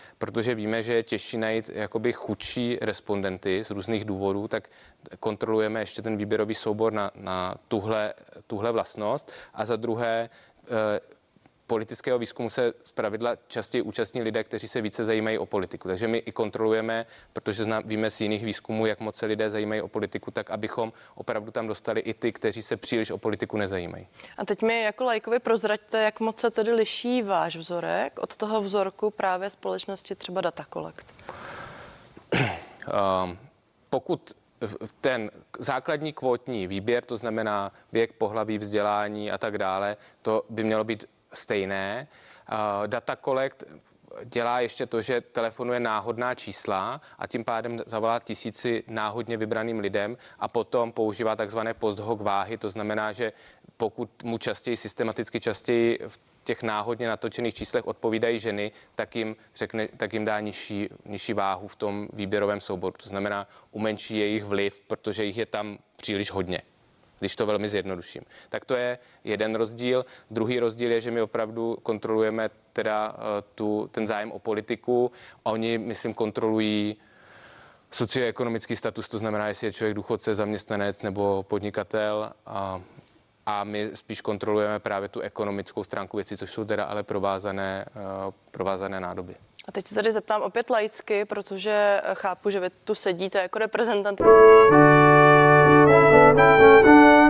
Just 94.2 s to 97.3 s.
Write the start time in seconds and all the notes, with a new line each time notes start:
94.20 A3 E4 A4 C#5
94.68 D3 F#4 D5
95.65 D4
95.86 C#4 E4 E5
96.11 B3 D4
96.33 C#4 E4 G5
96.58 A3 C#4
96.83 D4 F#5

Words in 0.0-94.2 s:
protože víme, že je těžší najít jakoby chudší respondenty z různých důvodů, tak kontrolujeme ještě ten výběrový soubor na, na tuhle, tuhle vlastnost. A za druhé, eh, politického výzkumu se zpravidla častěji účastní lidé, kteří se více zajímají o politiku. Takže my i kontrolujeme, protože zná, víme z jiných výzkumů, jak moc se lidé zajímají o politiku, tak abychom opravdu tam dostali i ty, kteří se příliš o politiku nezajímají. A teď mi jako lajkovi prozraďte, jak moc se tedy liší váš vzorek od toho vzorku právě společnosti třeba Data Collect. Um, pokud ten základní kvótní výběr, to znamená věk, pohlaví, vzdělání a tak dále, to by mělo být stejné. Data Collect dělá ještě to, že telefonuje náhodná čísla a tím pádem zavolá tisíci náhodně vybraným lidem a potom používá takzvané post hoc váhy, to znamená, že pokud mu častěji, systematicky častěji v těch náhodně natočených číslech odpovídají ženy, tak jim, řekne, tak jim dá nižší, nižší váhu v tom výběrovém souboru. To znamená, umenší jejich vliv, protože jich je tam příliš hodně když to velmi zjednoduším. Tak to je jeden rozdíl. Druhý rozdíl je, že my opravdu kontrolujeme teda uh, tu, ten zájem o politiku. Oni, myslím, kontrolují socioekonomický status, to znamená, jestli je člověk důchodce, zaměstnanec nebo podnikatel. A, a my spíš kontrolujeme právě tu ekonomickou stránku věcí, což jsou teda ale provázané, uh, provázané nádoby. A teď se tady zeptám opět laicky, protože chápu, že vy tu sedíte jako reprezentant